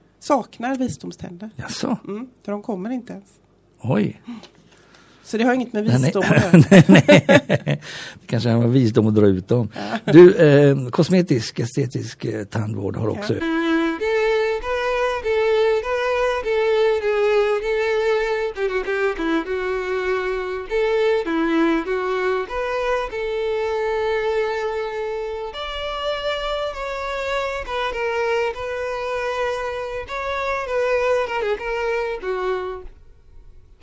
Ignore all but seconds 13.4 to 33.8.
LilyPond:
\new Staff \with { instrumentName = "violin" } { \time 4/4 \tempo 4 = 99 e'4 a'4 b'4 a'4 | b'4 a'4 gis'4 a'4~ | a'8 g'16 fis'16 g'8 e'8 fis'2 | a'4 e'4 fis'4 b'4 |
a'1 | d''2 cis''4. b'8 | ais'4 b'2~ b'8 cis''8~ | cis''8 b'4 ais'16 gis'16 ais'4 fis'4 | }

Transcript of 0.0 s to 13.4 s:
saknar visdomständer. Jaså? Mm, för de kommer inte ens. Oj. Så det har inget med Nej, visdom nej. att göra. Nej. Det kanske har visdom att dra ut dem. Du, eh, kosmetisk, estetisk eh, tandvård har också Ja.